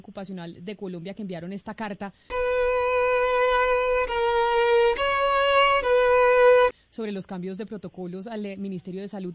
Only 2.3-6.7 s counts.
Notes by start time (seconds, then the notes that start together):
2.30 B4
4.07 A#4
4.97 C#5
5.82 B4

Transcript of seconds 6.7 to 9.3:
sobre los cambios de protocolos al Ministerio de Salud.